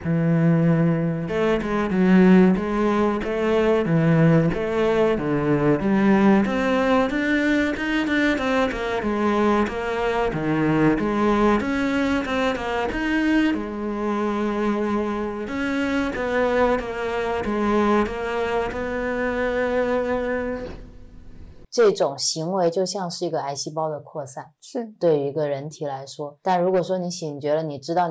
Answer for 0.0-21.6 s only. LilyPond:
\new Staff \with { instrumentName = "cello" } { \time 4/4 \tempo 4 = 93 e2 a8 gis8 fis4 | gis4 a4 e4 a4 | d4 g4 c'4 d'4 | dis'8 d'8 c'8 ais8 gis4 ais4 |
dis4 gis4 cis'4 c'8 ais8 | dis'4 gis2. | cis'4 b4 ais4 gis4 | ais4 b2. | }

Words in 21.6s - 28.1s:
这种行为就像是一个癌细胞的扩散，是对于一个人体来说。但如果说你醒觉了，你知道。